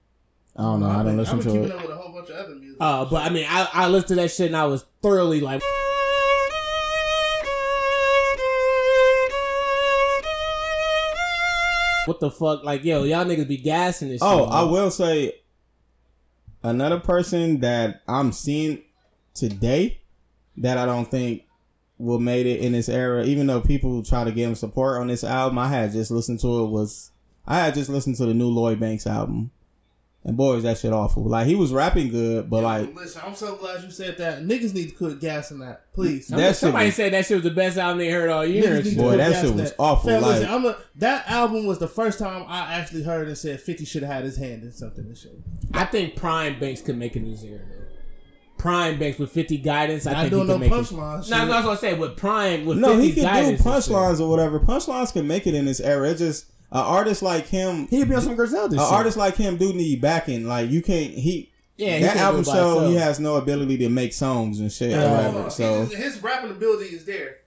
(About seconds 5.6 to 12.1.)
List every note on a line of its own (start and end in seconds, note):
5.60 6.49 C#5
6.49 7.42 D#5
7.44 8.37 C#5
8.37 9.29 C5
9.30 10.22 C#5
10.22 11.14 D#5
11.14 12.07 F5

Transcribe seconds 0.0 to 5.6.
I don't know. I I've don't listen I've been to keeping it. up with a whole bunch of other music. Uh, but I mean, I, I listened to that shit and I was thoroughly like,